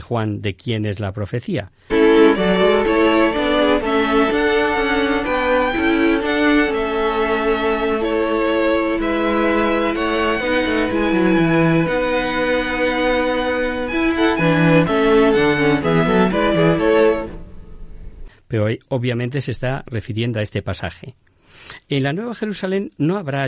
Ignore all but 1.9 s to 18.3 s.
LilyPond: <<
  \new Staff \with { instrumentName = "violin" } { \time 4/4 \tempo 4 = 125 a'4 d''4 cis''4 d''4 | e''4 fis''2 g''4~ | g''4 fis''4 e''2~ | e''8. cis''2 e''4~ e''16~ |
e''8. fis''2 gis''4~ gis''16~ | gis''8. fis''2.~ fis''16~ | fis''4 gis''8 fis''8 gis''4 e''4 | fis''4 e''4 d''4 cis''4 | }
  \new Staff \with { instrumentName = "violin" } { \time 4/4 e'4 a'2~ a'8 gis'8 | a'2. b'4 | a'1~ | a'2~ a'8. b'4~ b'16~ |
b'8. cis''4 b'2~ b'16~ | b'1~ | b'4. a'8 b'4 a'4~ | a'4 gis'8 a'8 b'8 gis'8 a'4 | }
  \new Staff \with { instrumentName = "viola" } { \time 4/4 cis'4 fis'4 e'4 d'4 | cis'4 d'2. | e'4 d'4 cis'2~ | cis'8. e'2.~ e'16~ |
e'4.~ e'16 dis'4 e'4~ e'16~ | e'8. dis'2.~ dis'16~ | dis'4 e'4 d'4 cis'4 | d'8 cis'8 b4 e'2 | }
  \new Staff \with { instrumentName = "cello" } { \time 4/4 a8 gis8 fis8 gis8 a4 b4 | a4 d'4 cis'4 b4 | cis'4 d'4 a2~ | a2~ a8. gis4~ gis16~ |
gis8. a4 b8 a8 gis8 fis8 e16~ | e8. b2.~ b16~ | b4 e'4 e4 a4 | d4 e8 fis8 gis8 e8 a4 | }
>>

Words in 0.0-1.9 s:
Juan de quién es la profecía,